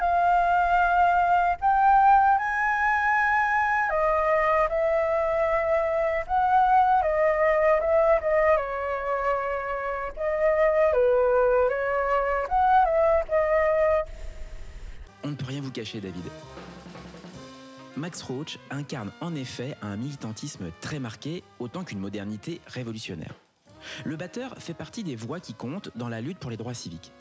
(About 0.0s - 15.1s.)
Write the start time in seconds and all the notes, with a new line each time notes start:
0.00 F5
1.60 G5
2.38 G#5
3.89 D#5
4.69 E5
6.27 F#5
7.02 D#5
7.80 E5
8.20 D#5
8.56 C#5
10.16 D#5
10.92 B4
11.69 C#5
12.48 F#5
12.84 E5
13.28 D#5